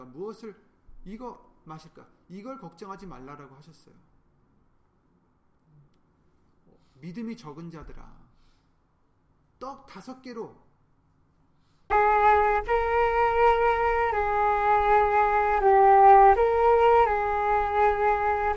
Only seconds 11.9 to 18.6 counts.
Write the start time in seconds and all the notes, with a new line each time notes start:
11.90 G#4
12.67 A#4
14.12 G#4
15.60 G4
16.35 A#4
17.05 G#4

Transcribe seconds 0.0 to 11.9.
무엇을 이거 마실까, 이걸 걱정하지 말라라고 하셨어요. 믿음이 적은 자들아, 떡 다섯 개로,